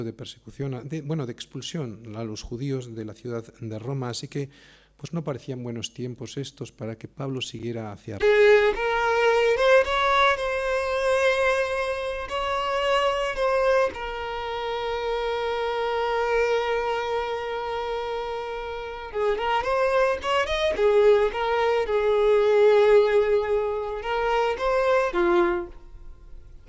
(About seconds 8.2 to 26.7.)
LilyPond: \new Staff \with { instrumentName = "violin" } { \time 4/4 \tempo 4 = 110 gis'4 ais'4. c''8 cis''4 | c''2.~ c''8 cis''8~ | cis''4. c''4 ais'4.~ | ais'1~ |
ais'1 | gis'8 ais'8 c''4 cis''8 dis''8 gis'4 | ais'4 gis'2.~ | gis'4 ais'4 c''4 f'4 | }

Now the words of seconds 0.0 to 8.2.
de persecución, de, bueno, de expulsión a los judíos de la ciudad de Roma, así que pues no parecían buenos tiempos estos para que Pablo siguiera hacia